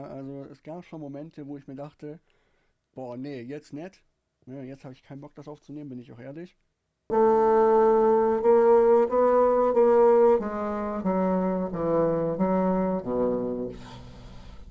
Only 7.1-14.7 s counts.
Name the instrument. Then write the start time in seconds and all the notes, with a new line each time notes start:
bassoon
7.10 A3
8.42 A#3
9.08 B3
9.73 A#3
10.39 G#3
11.03 F#3
11.72 E3
12.37 F#3
13.02 B2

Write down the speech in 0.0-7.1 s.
Also, es gab schon Momente, wo ich mir dachte, boah, nee, jetzt nicht. Ja, ne, jetzt habe ich keinen Bock, das aufzunehmen, bin ich auch ehrlich.